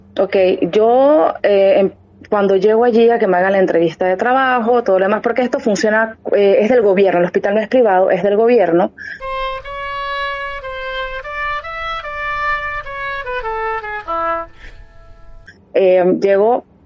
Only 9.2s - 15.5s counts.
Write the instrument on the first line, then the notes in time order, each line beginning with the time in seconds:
oboe
9.20 C5
9.64 C#5
10.62 C5
11.23 D5
11.62 E5
12.03 D5
12.84 C#5
13.24 B4
13.42 A4
13.82 G#4
14.06 E4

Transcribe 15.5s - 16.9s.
Eh, llego,